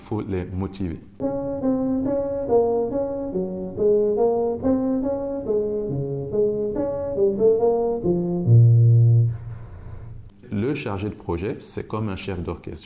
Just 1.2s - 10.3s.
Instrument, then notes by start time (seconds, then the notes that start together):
tuba
1.20 C#4
1.61 C4
2.05 C#4
2.48 A#3
2.90 C#4
3.33 F#3
3.77 G#3
4.16 A#3
4.62 C4
5.02 C#4
5.46 G#3
5.89 C#3
6.31 G#3
6.75 C#4
7.16 G3
7.38 A3
7.59 A#3
8.03 F3
8.45 A#2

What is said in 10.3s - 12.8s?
Le chargé de projet, c'est comme un chef d'orchestre.